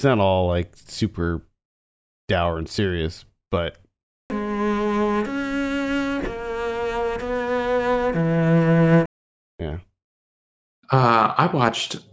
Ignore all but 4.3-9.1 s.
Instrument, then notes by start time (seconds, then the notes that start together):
cello
4.30 G#3
5.25 C#4
6.26 A#3
7.20 B3
8.14 E3